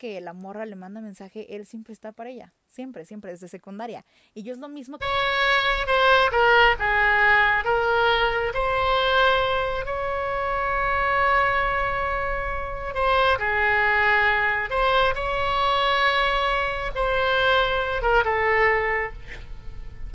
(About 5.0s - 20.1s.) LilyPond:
\new Staff \with { instrumentName = "oboe" } { \time 4/4 \tempo 4 = 136 cis''2 c''4 ais'4 | gis'2 ais'2 | c''2. cis''4~ | cis''1~ |
cis''2 c''4 gis'4~ | gis'2 c''4 cis''4~ | cis''2. c''4~ | c''4. ais'8 a'2 | }